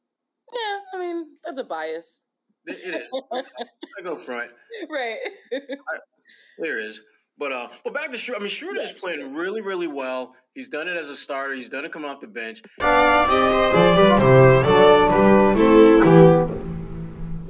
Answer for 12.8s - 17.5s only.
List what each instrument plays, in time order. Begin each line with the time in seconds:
12.80 double bass B3, trombone D4, viola D5, violin F5
13.26 double bass C4, trombone G4, violin D#5
13.52 viola C5
13.72 double bass F3, trombone G#4, violin D5
13.94 double bass G3, trombone G4, viola B4
14.08 trombone F4
14.18 double bass C3, trombone E4, viola G4, violin C5
14.63 double bass F#3, trombone D4, viola A4, violin D5
15.09 double bass G3, viola G4, violin B4
15.54 double bass A3, trombone C4, viola E4, violin A4
16.03 double bass E3, trombone B3, violin G4